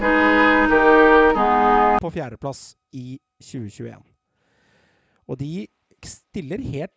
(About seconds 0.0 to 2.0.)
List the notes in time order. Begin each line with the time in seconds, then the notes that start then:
0.00 G#3 D#4 G#4 B4
0.69 D#3 G4 A#4
1.33 G#3 B3 D#4 G#4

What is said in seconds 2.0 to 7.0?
på fjerdeplass i 2021. Og de stiller helt